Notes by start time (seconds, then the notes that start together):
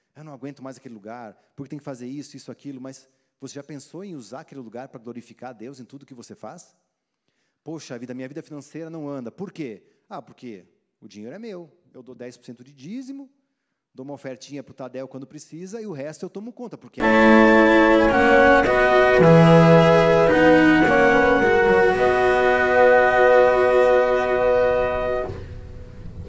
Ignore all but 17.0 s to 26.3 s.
17.00 A3 E4 C#5 A5
17.98 G#5
18.09 A#3 C#4 F#5
18.64 B3 F#4 B4 D#5
19.18 E3 G#4 E5
20.27 B3 D#4 F#5
20.84 A#3 C#4 C#5
21.13 B4
21.39 G#3 F#4 A#4
21.66 F#3
21.93 B3 B4 D#5